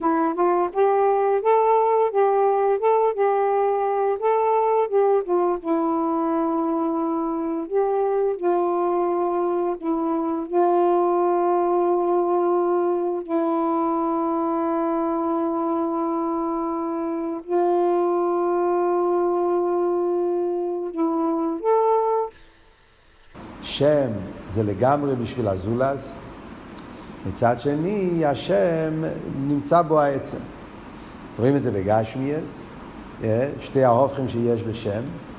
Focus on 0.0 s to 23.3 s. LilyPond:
\new Staff \with { instrumentName = "saxophone" } { \time 4/4 \tempo 4 = 86 e'8 f'8 g'4 a'4 g'4 | a'8 g'4. a'4 g'8 f'8 | e'2. g'4 | f'2 e'4 f'4~ |
f'2. e'4~ | e'1~ | e'4 f'2.~ | f'2 e'4 a'4 | }